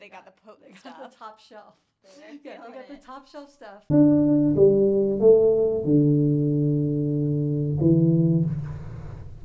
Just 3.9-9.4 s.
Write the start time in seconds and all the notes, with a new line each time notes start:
3.90 D4
4.55 G3
5.20 A3
5.84 D3
7.80 E3